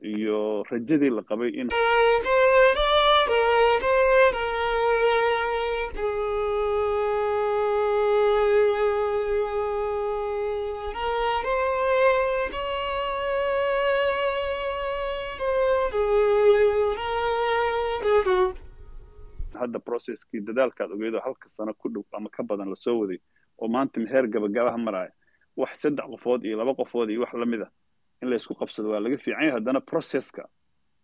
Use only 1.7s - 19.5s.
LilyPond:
\new Staff \with { instrumentName = "violin" } { \time 4/4 \tempo 4 = 114 ais'4 c''4 d''4 ais'4 | c''4 ais'2. | gis'1~ | gis'1~ |
gis'4. ais'4 c''4.~ | c''8 cis''2.~ cis''8~ | cis''2 c''4 gis'4~ | gis'4 ais'2 gis'8 fis'8 | }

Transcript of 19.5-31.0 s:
hadda processkii dadaalkaad ogeedo halka sano ku dhow ama ka badan la soo waday. Oo maanta meheer gabagabaha maraya wax saddex qofood iyo laba qofood iyo wax la mid ah in laysku qabsado waa laga fiican yahay haddana processka